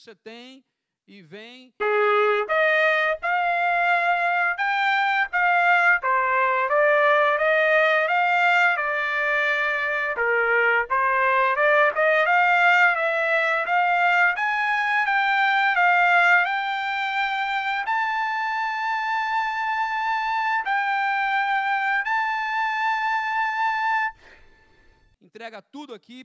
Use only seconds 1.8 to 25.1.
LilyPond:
\new Staff \with { instrumentName = "trumpet" } { \time 4/4 \tempo 4 = 86 gis'4 dis''4 f''2 | g''4 f''4 c''4 d''4 | dis''4 f''4 d''2 | ais'4 c''4 d''8 dis''8 f''4 |
e''4 f''4 gis''4 g''4 | f''4 g''2 a''4~ | a''2. g''4~ | g''4 a''2. | }